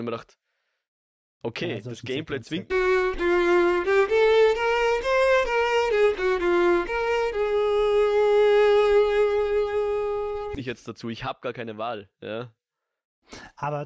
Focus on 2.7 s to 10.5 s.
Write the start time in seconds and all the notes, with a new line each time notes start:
2.70 F#4
3.18 F4
3.85 G4
4.08 A4
4.55 A#4
5.02 C5
5.45 A#4
5.91 G#4
6.17 F#4
6.40 F4
6.86 A#4
7.32 G#4